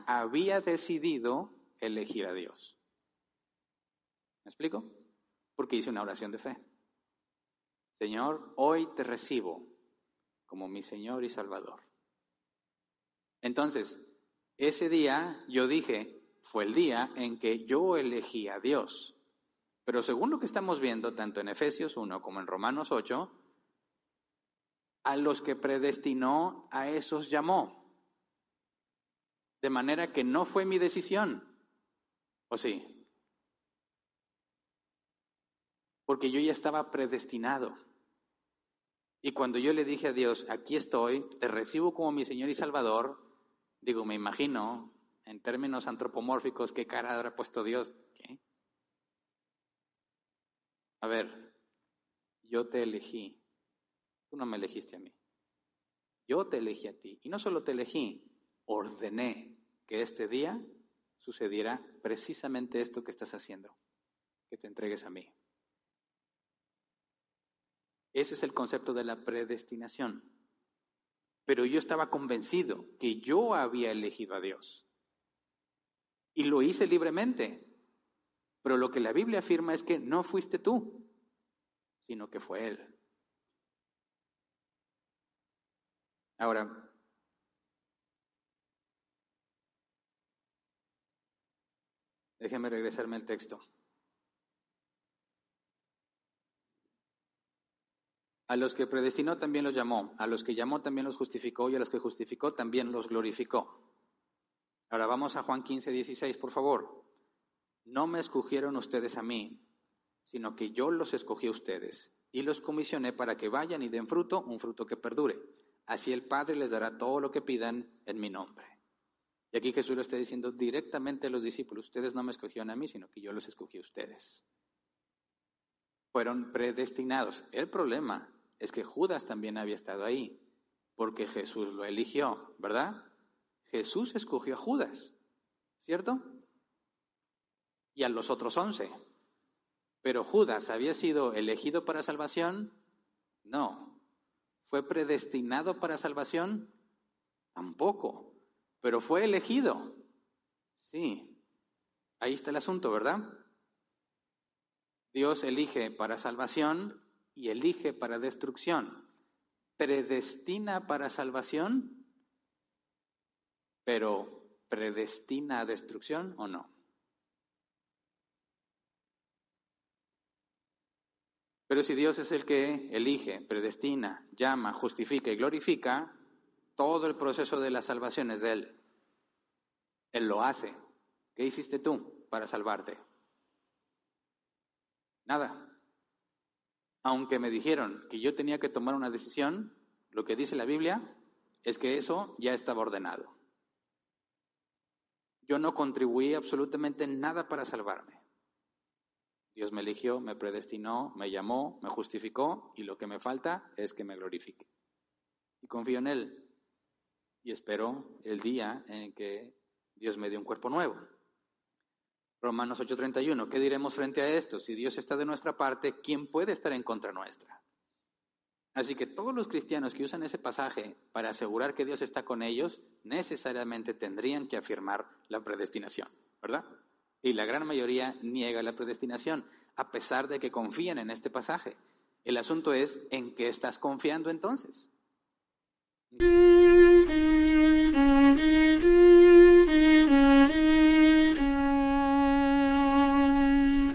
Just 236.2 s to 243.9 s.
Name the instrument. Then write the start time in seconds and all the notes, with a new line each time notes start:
viola
236.20 F4
237.08 D#4
237.93 C#4
238.37 D#4
238.81 F4
239.67 D#4
240.07 C#4
240.49 D#4
241.37 C#4